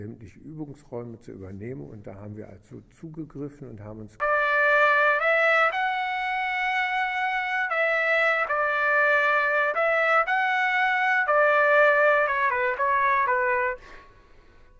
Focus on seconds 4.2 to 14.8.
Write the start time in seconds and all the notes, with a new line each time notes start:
4.20 D5
5.19 E5
5.72 F#5
7.70 E5
8.48 D5
9.75 E5
10.26 F#5
11.27 D5
12.27 C#5
12.50 B4
12.77 C#5
13.26 B4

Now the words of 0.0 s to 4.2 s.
sämtliche Übungsräume zu übernehmen. Und da haben wir also zugegriffen und haben uns